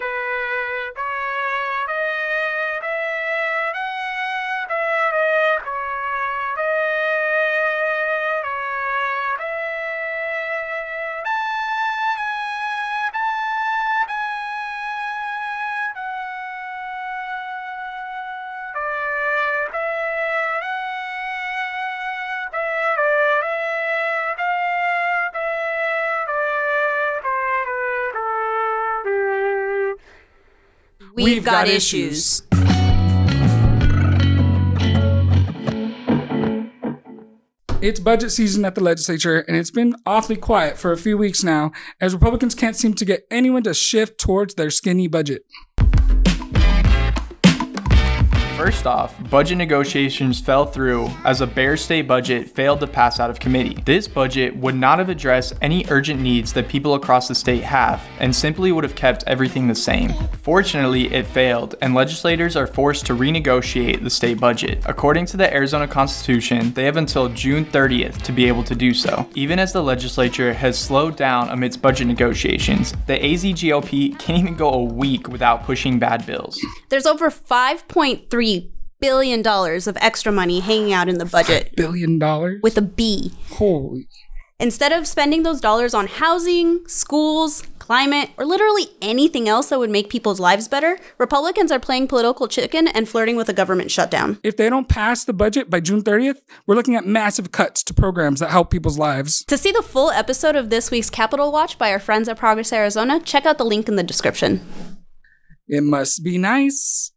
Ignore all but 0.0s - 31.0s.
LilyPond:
\new Staff \with { instrumentName = "trumpet" } { \time 4/4 \tempo 4 = 64 b'4 cis''4 dis''4 e''4 | fis''4 e''8 dis''8 cis''4 dis''4~ | dis''4 cis''4 e''2 | a''4 gis''4 a''4 gis''4~ |
gis''4 fis''2. | d''4 e''4 fis''2 | e''8 d''8 e''4 f''4 e''4 | d''4 c''8 b'8 a'4 g'4 | }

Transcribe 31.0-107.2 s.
We've, got, issues. It's budget season at the legislature, and it's been awfully quiet for a few weeks now, as Republicans can't seem to get anyone to shift towards their skinny budget. First off, budget negotiations fell through as a bare state budget failed to pass out of committee. This budget would not have addressed any urgent needs that people across the state have and simply would have kept everything the same. Fortunately, it failed, and legislators are forced to renegotiate the state budget. According to the Arizona Constitution, they have until June 30th to be able to do so. Even as the legislature has slowed down amidst budget negotiations, the AZ GOP can't even go a week without pushing bad bills. There's over $5.3 billion dollars of extra money hanging out in the budget Billion dollars? with a B. Holy. Instead of spending those dollars on housing, schools, climate, or literally anything else that would make people's lives better, Republicans are playing political chicken and flirting with a government shutdown. If they don't pass the budget by June 30th, we're looking at massive cuts to programs that help people's lives. To see the full episode of this week's Capital Watch by our friends at Progress Arizona, check out the link in the description. It must be nice.